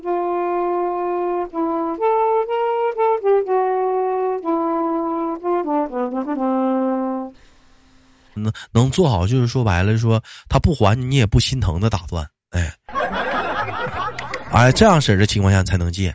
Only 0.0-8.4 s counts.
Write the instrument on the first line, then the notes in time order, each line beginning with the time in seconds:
saxophone
0.00 F4
1.50 E4
1.98 A4
2.45 A#4
2.95 A4
3.20 G4
3.43 F#4
4.40 E4
5.39 F4
5.64 D4
5.89 B3
6.12 C4
6.25 D4
6.35 C4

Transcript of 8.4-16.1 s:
能能做好，就是说白了，说他不还你，你也不心疼的打算。哎，哎，这样式的情况下才能借。